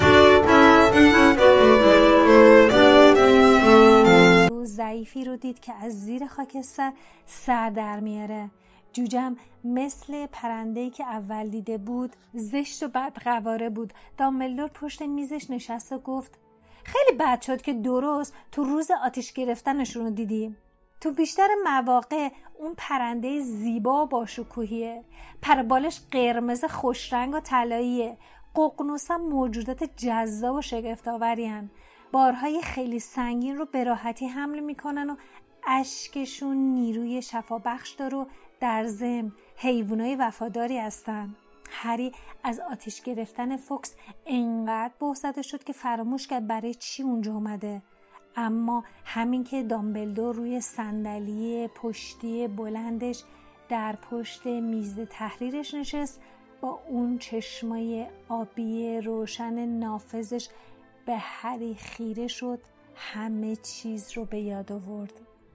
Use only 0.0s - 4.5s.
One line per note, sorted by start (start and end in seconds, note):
0.00 0.43 D4
0.00 0.42 F#4
0.00 1.37 A4
0.00 0.43 D5
0.43 0.91 C#4
0.43 0.88 E4
0.43 0.91 E5
0.91 1.11 D4
0.91 1.14 D4
0.91 1.37 F#5
1.11 1.35 C#4
1.11 1.33 E4
1.35 1.58 B3
1.35 1.78 F#4
1.35 2.25 B4
1.35 2.26 D5
1.59 1.81 A3
1.78 2.24 G#3
1.78 2.68 E4
2.24 2.69 A3
2.24 2.70 A4
2.24 2.69 C5
2.69 3.15 B3
2.69 3.17 D4
2.69 3.60 G4
2.69 3.14 D5
3.15 3.60 C4
3.15 4.49 C4
3.15 4.04 E5
3.60 4.05 A3
3.60 4.49 A4
4.04 4.49 F3
4.04 4.49 F5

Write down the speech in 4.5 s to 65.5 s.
و ضعیفی رو دید که از زیر خاکستر سر در میاره. جوجم مثل پرنده که اول دیده بود زشت و بدقواره بود. دامبلدور پشت میزش نشست و گفت خیلی بد شد که درست تو روز آتیش گرفتنشون رو دیدیم تو بیشتر مواقع اون پرنده زیبا با شکوهیه پربالش قرمز خوشرنگ و طلاییه. ققنوس هم موجودات جذاب و شگفتآورین بارهای خیلی سنگین رو به راحتی حمل می‌کنن و اشکشون نیروی شفابخش داره و در ضمن حیوانای وفاداری هستن. هری از آتیش گرفتن فوکس انقدر بهزده شد که فراموش کرد برای چی اونجا اومده. اما همین که دامبلدور روی صندلی پشتی بلندش در پشت میز تحریرش نشست با اون چشمای آبی روشن نافذش به هری خیره شد همه چیز رو به یاد آورد.